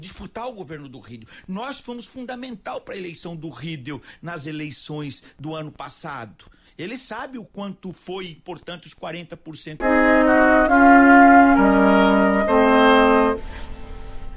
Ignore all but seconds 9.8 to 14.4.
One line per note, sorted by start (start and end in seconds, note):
9.80 10.66 C4
9.80 10.68 D#4
9.80 10.24 G#4
9.80 10.68 D#5
10.27 10.68 F#4
10.66 11.55 C#4
10.66 12.44 C#4
10.66 11.55 F4
10.66 11.56 F5
11.55 12.45 G3
11.55 12.43 A#4
11.55 13.37 D#5
12.46 13.35 A3
12.46 13.35 C4
12.46 13.35 C5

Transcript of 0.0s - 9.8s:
disputar o governo do Rídel. Nós fomos fundamental para a eleição do Riedel nas eleições do ano passado. Ele sabe o quanto foi importante os 40%